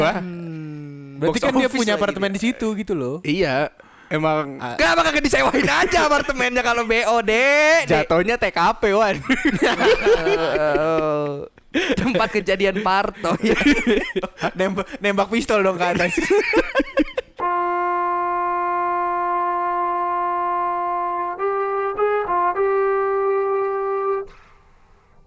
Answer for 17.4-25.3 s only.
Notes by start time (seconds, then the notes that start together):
17.40 F4
21.38 G4
21.97 G#4
22.26 F4
22.55 G4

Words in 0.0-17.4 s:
gua Berarti Box kan dia punya apartemen di situ gitu loh. Iya Emang Kenapa kagak disewain aja apartemennya kalau BO, Dek? Dek. jatuhnya TKP Wan Oh, tempat kejadian Parto ya. nembak nembak pistol dong ke atas.